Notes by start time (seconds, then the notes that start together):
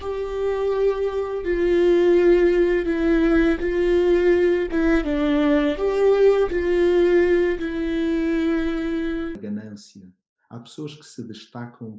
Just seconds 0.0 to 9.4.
0.00 G4
1.44 F4
2.85 E4
3.60 F4
4.71 E4
5.04 D4
5.77 G4
6.50 F4
7.59 E4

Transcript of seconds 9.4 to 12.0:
ganância? Há pessoas que se destacam